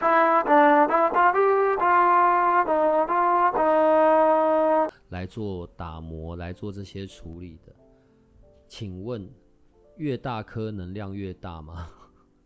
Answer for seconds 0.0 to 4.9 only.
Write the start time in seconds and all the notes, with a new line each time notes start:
0.01 E4
0.46 D4
0.89 E4
1.14 F4
1.34 G4
1.80 F4
2.66 D#4
3.08 F4
3.56 D#4